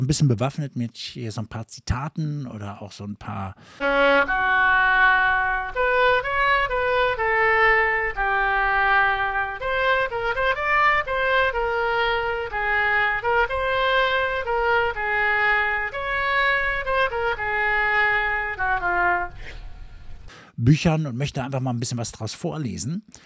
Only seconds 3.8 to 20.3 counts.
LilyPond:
\new Staff \with { instrumentName = "oboe" } { \time 4/4 \tempo 4 = 124 cis'4 fis'2. | b'4 cis''4 b'4 a'4~ | a'4 g'2. | c''4 ais'8 c''8 d''4 c''4 |
ais'2 gis'4. ais'8 | c''2 ais'4 gis'4~ | gis'4 cis''2 c''8 ais'8 | gis'2~ gis'8 fis'8 f'4 | }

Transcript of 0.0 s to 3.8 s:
ein bisschen bewaffnet mit hier so ein paar Zitaten oder auch so ein paar